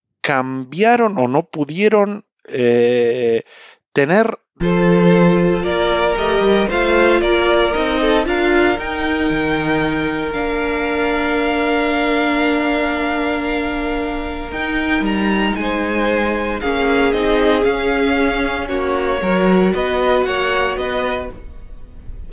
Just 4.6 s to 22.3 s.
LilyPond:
<<
  \new Staff \with { instrumentName = "violin" } { \time 4/4 \tempo 4 = 115 c''2 d''4 dis''4 | f''4 d''4 dis''4 f''4 | g''2. f''4~ | f''1~ |
f''2. g''4 | ais''4 gis''2 f''4 | dis''4 f''2 cis''4~ | cis''4 dis''4 fis''4 dis''4 | }
  \new Staff \with { instrumentName = "violin" } { \time 4/4 a'2 ais'2 | c''4 ais'4. a'8 ais'4~ | ais'1~ | ais'1~ |
ais'1~ | ais'4 c''2 gis'4~ | gis'2. fis'4 | ais'4 b'4 cis''4 b'4 | }
  \new Staff \with { instrumentName = "viola" } { \time 4/4 f'2. g'4 | f'2 dis'4 f'4 | dis'2. d'4~ | d'1~ |
d'2. dis'4~ | dis'2. cis'4 | dis'4 cis'2. | fis'1 | }
  \new Staff \with { instrumentName = "cello" } { \time 4/4 f2 ais4 a8 g8 | a4 ais4 c'4 d'4 | dis'4 dis2 ais4~ | ais1~ |
ais2. dis'4 | g4 gis2 ais4 | c'4 cis'2 ais4 | fis4 b4 ais4 b4 | }
>>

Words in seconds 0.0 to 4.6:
cambiaron o no pudieron tener